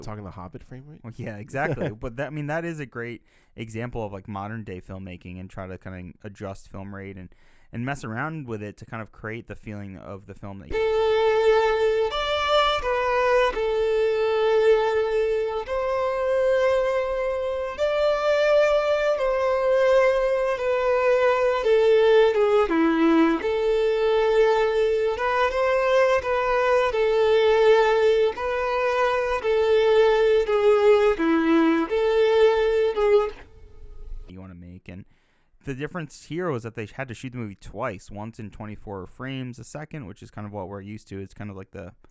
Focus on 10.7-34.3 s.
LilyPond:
\new Staff \with { instrumentName = "violin" } { \time 4/4 \tempo 4 = 85 a'2 d''4 b'4 | a'2. c''4~ | c''2 d''2 | c''2 b'4. a'8~ |
a'8 gis'8 e'4 a'2~ | a'8 b'8 c''4 b'4 a'4~ | a'4 b'4. a'4. | gis'4 e'4 a'4. gis'8 | }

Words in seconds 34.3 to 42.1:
you want to make. And the difference here was that they had to shoot the movie twice, once in 24 frames a second, which is kind of what we're used to. It's kind of like the